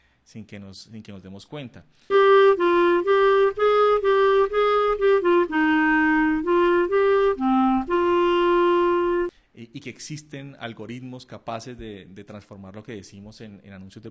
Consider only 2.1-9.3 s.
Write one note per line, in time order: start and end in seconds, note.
2.10 2.56 G4
2.56 3.04 F4
3.04 3.52 G4
3.56 4.01 G#4
4.01 4.49 G4
4.49 4.97 G#4
4.98 5.21 G4
5.21 5.45 F4
5.49 6.43 D#4
6.43 6.88 F4
6.88 7.36 G4
7.36 7.84 C4
7.87 9.29 F4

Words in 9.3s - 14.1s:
Y, que existen algoritmos capaces de, de, transformar lo que decimos en, en, anuncios de